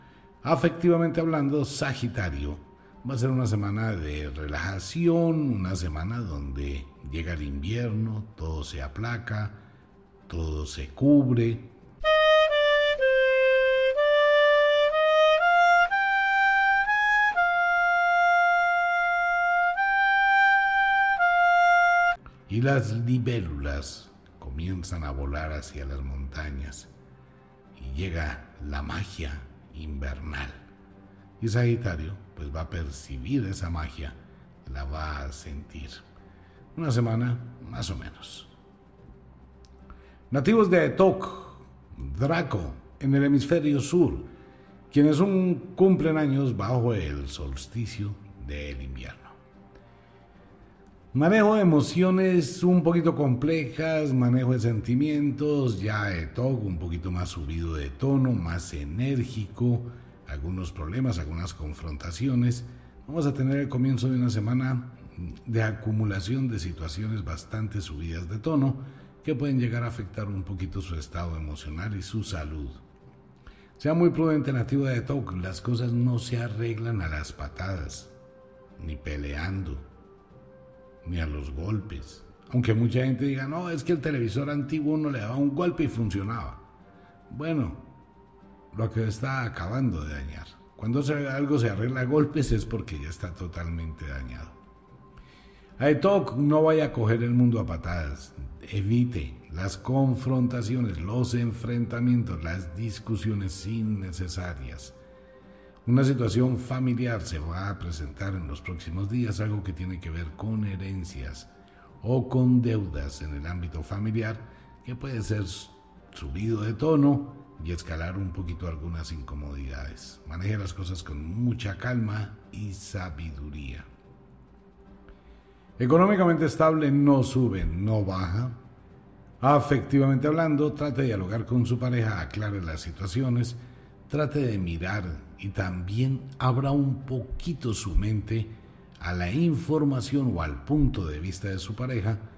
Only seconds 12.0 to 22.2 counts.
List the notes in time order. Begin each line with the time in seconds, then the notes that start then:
12.03 D#5
12.49 D5
12.98 C5
13.95 D5
14.90 D#5
15.39 F5
15.89 G5
16.85 G#5
17.34 F5
19.75 G5
21.17 F5